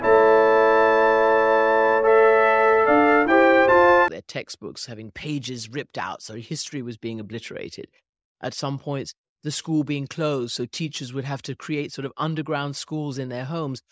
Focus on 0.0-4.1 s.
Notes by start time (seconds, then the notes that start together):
0.00 A3 E4 C#5 A5
2.03 A4 E5
2.84 D4 D5 F5
3.25 E4 G4 C5 G5
3.68 F4 A5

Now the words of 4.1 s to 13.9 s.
their textbooks having pages ripped out. So history was being obliterated. At some points, the school being closed. So teachers would have to create sort of underground schools in their homes,